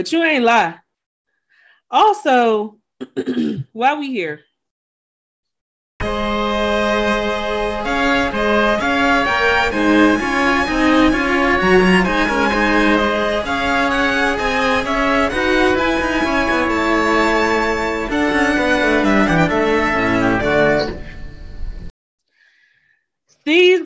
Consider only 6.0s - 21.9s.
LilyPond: <<
  \new Staff \with { instrumentName = "violin" } { \time 4/4 \tempo 4 = 129 dis''1 | f''4 dis''4 f''4 g''4 | gis''1 | ais''4 gis''2 dis''4 |
f''4 fis''4 gis''4 e''4 | fis''4 gis''2 a''4~ | a''2 fis''2 | e''8 fis''16 g''16 e''2 d''4 | }
  \new Staff \with { instrumentName = "oboe" } { \time 4/4 c''1 | cis''4 c''4 cis''2 | c''4 cis''4 dis''4 cis''4~ | cis''4 c''8 ais'8 c''2 |
cis''2 dis''4 cis''4 | b'2 cis''2~ | cis''2 a'4 b'4~ | b'8 g'8 a'4. g'8 fis'4 | }
  \new Staff \with { instrumentName = "cello" } { \time 4/4 gis'1~ | gis'2. ais'4 | dis'4 f'4 dis'4 f'4 | fis'8 f'8 dis'8 cis'8 dis'4 gis'4~ |
gis'1 | fis'4 e'2.~ | e'2 d'2~ | d'2 cis'4 a4 | }
  \new Staff \with { instrumentName = "cello" } { \time 4/4 gis1 | cis'4 gis4 cis'4 ais4 | gis4 cis'4 c'4 cis'4 | fis4 gis2. |
cis'2 c'4 cis'4 | dis'4 e'8 dis'8 cis'8 b8 a4~ | a2 d'8 cis'8 b8 a8 | g8 e8 a4 a,4 d4 | }
>>